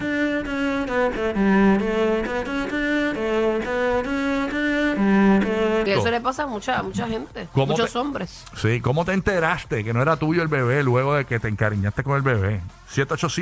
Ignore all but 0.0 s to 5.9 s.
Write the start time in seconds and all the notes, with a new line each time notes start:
0.00 D4
0.45 C#4
0.88 B3
1.15 A3
1.35 G3
1.79 A3
2.26 B3
2.46 C#4
2.70 D4
3.15 A3
3.65 B3
4.04 C#4
4.51 D4
4.96 G3
5.43 A3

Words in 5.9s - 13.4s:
Y eso le pasa a mucha, a mucha gente. ¿Cómo Muchos te- hombres. Sí, ¿cómo te enteraste que no era tuyo el bebé luego de que te encariñaste con el bebé?